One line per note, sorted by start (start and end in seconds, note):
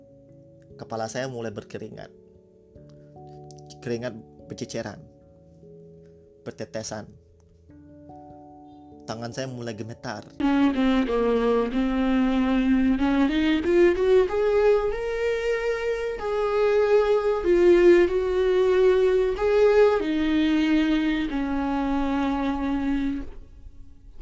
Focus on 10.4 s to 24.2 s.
10.40 10.72 C#4
10.74 11.06 C4
11.07 11.71 A#3
11.72 12.98 C4
12.98 13.28 C#4
13.28 13.60 D#4
13.64 13.95 F4
13.95 14.27 F#4
14.28 14.91 G#4
14.91 16.19 A#4
16.19 17.44 G#4
17.44 18.07 F4
18.07 19.35 F#4
19.37 20.00 G#4
20.00 21.27 D#4
21.29 23.21 C#4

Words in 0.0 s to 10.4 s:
Kepala saya mulai berkeringat. Keringat berceceran. Bertetesan. Tangan saya mulai gemetar